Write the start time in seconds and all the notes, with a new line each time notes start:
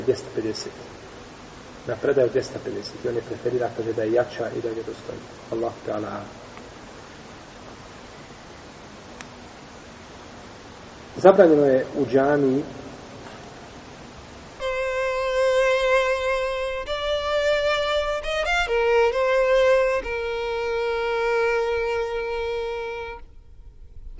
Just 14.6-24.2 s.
14.60 C5
16.86 D5
18.23 D#5
18.45 F5
18.67 A#4
19.12 C5
20.03 A#4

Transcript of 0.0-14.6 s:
250. na predaju 250 i on je preferira, kaže da je jača i da je dostojna. Allah ta'ala. Zabranjeno je u džamiji